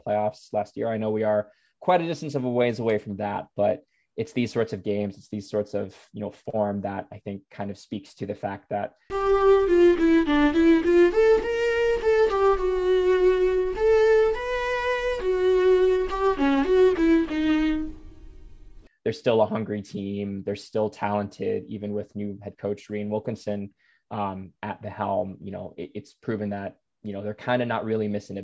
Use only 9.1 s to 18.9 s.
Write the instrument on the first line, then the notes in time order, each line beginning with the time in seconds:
viola
9.10 G4
9.67 F4
9.98 E4
10.26 D4
10.53 E4
10.84 F4
11.12 A4
11.42 A#4
12.02 A4
12.30 G4
12.57 F#4
13.76 A4
14.34 B4
15.20 F#4
16.10 G4
16.37 C#4
16.64 F#4
16.97 E4
17.29 D#4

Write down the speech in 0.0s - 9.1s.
playoffs last year. I know we are quite a distance of a ways away from that, but it's these sorts of games, it's these sorts of you know form that I think kind of speaks to the fact that